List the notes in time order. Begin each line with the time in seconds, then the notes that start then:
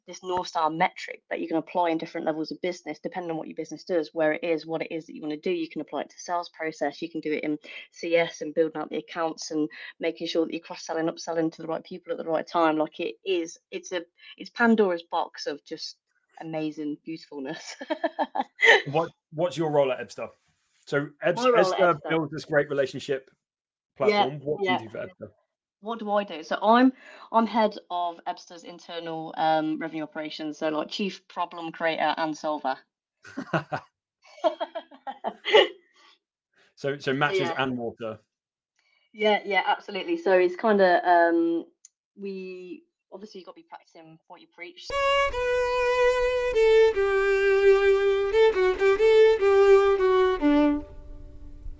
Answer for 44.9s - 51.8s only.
44.90 C#5
45.32 B4
46.53 A4
46.94 G4
48.32 A4
48.54 F#4
48.79 G4
48.98 A4
49.39 G4
49.98 F#4
50.39 D4